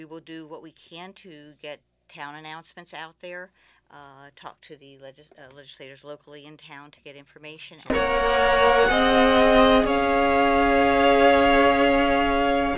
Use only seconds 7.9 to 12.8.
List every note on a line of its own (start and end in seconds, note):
7.90 8.90 A#3
7.90 8.87 A#4
7.90 8.90 C#5
7.90 9.88 F#5
8.87 9.84 C4
8.87 12.74 G#4
8.87 9.85 D#5
9.84 12.74 C#4
9.84 12.75 C#5
9.84 12.77 F5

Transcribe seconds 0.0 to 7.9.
will do what we can to get town announcements out there. Uh, talk to the legis- uh, legislators locally in town to get information so